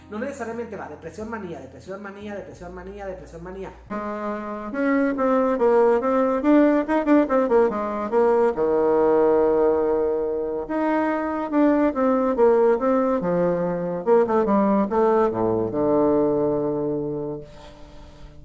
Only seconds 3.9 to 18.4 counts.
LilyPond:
\new Staff \with { instrumentName = "bassoon" } { \time 4/4 \tempo 4 = 142 gis2 cis'4 c'4 | ais4 c'4 d'4 dis'8 d'8 | c'8 ais8 gis4 ais4 dis4~ | dis1 |
dis'2 d'4 c'4 | ais4 c'4 f2 | ais8 a8 g4 a4 a,4 | d1 | }